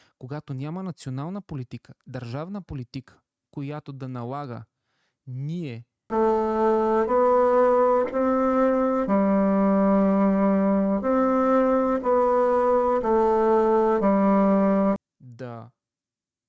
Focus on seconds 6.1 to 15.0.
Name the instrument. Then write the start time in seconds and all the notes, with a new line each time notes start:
bassoon
6.10 A3
7.07 B3
8.11 C4
9.07 G3
11.01 C4
12.02 B3
13.02 A3
14.00 G3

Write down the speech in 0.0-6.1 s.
Когато няма национална политика, държавна политика, която да налага ние